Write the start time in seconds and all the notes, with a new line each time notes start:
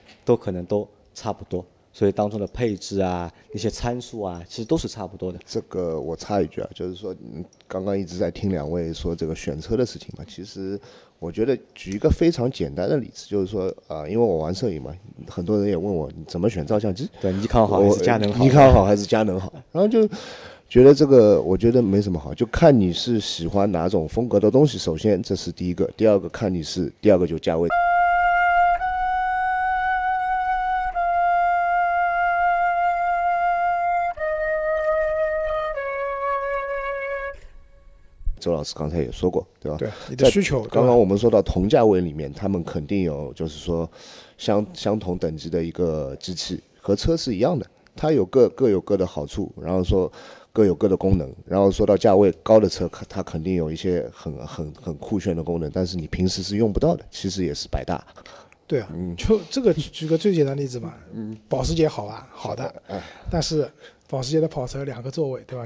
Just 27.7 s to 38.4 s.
27.70 F5
28.78 F#5
30.93 F5
34.15 D#5
35.74 C#5